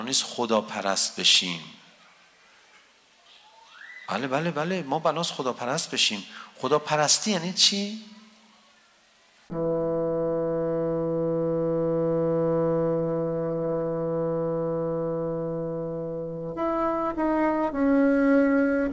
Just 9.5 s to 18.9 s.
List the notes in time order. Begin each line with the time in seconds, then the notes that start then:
9.50 E3
16.55 E4
17.16 D#4
17.72 C#4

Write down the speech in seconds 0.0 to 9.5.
نیست خدا پرست بشیم. بله بله بله. ما بناس خدا پرست بشیم. خدا پرستی یعنی چی؟